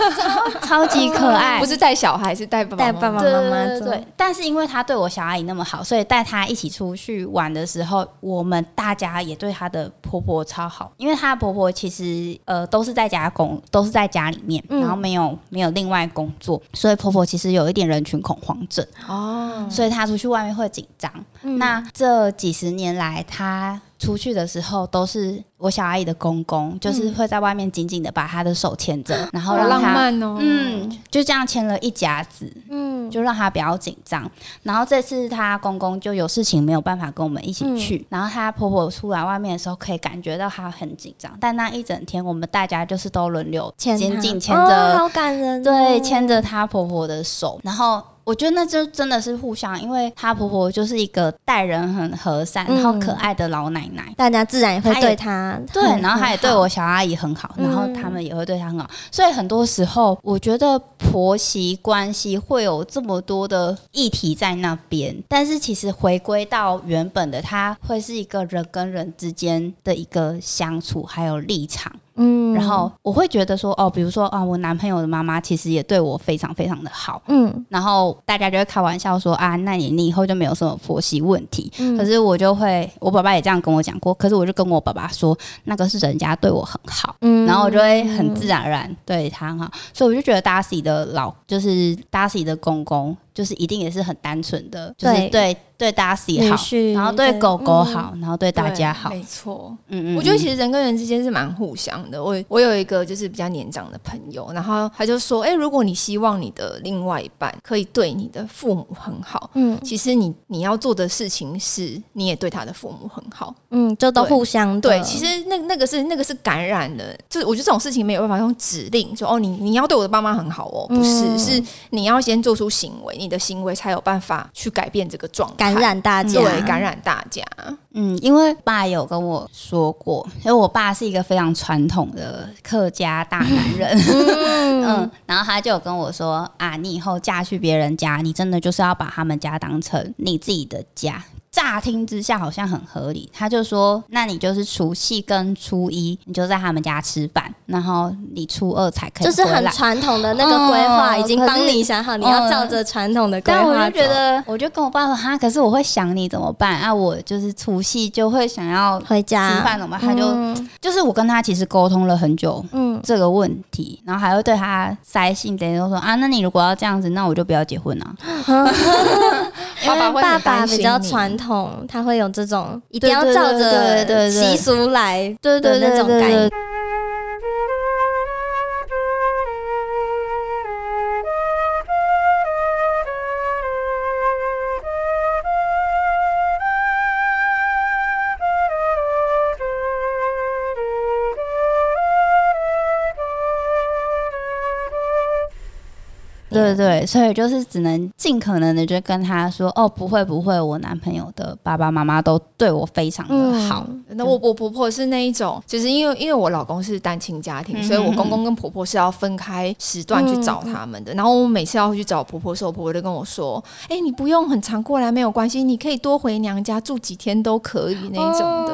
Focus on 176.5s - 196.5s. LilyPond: \new Staff \with { instrumentName = "flute" } { \time 4/4 \tempo 4 = 101 gis'4. ais'8 c''4 cis''4 | c''4 ais'2 gis'4 | dis''4 f''4 dis''4 cis''4 | c''2 dis''4 f''4~ |
f''4 g''2. | f''8 dis''8 d''4 c''2 | ais'4 d''4 f''4 e''4 | d''2 cis''4 d''4 | }